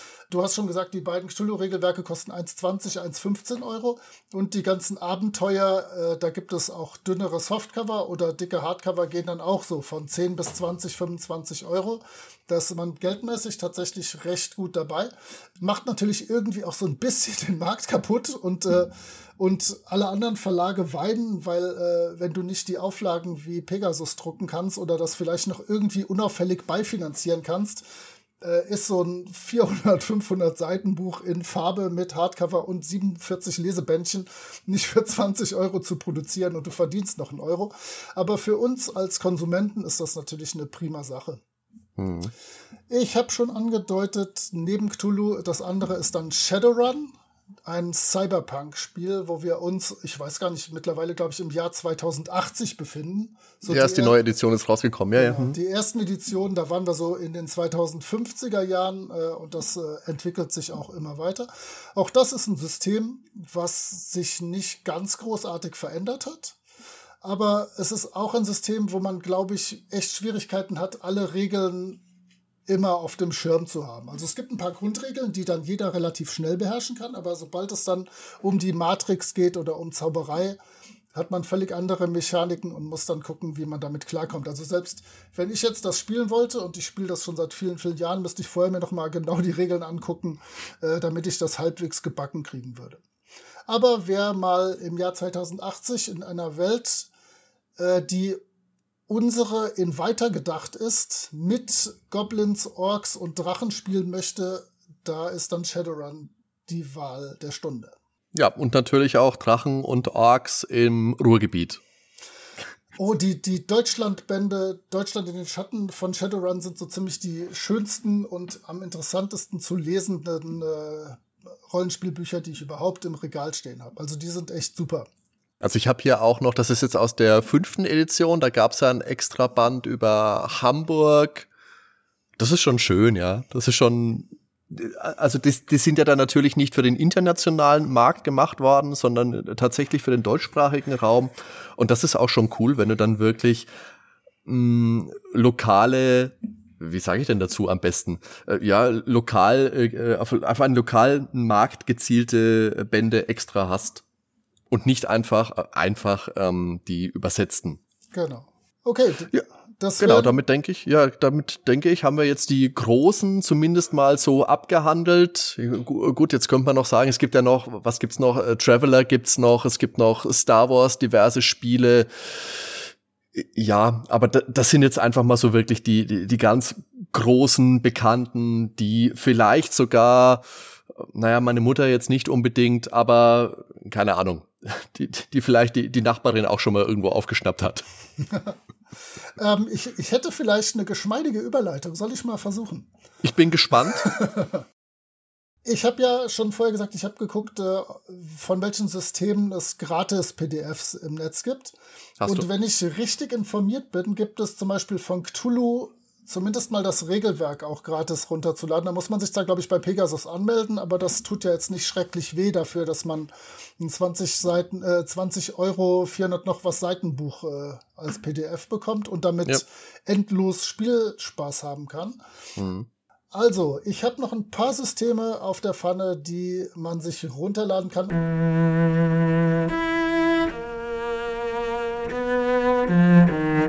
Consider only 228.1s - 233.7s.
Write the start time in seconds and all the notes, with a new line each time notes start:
228.10 E3
229.69 E4
230.50 A#3
232.10 B3
232.88 F3
233.30 D#3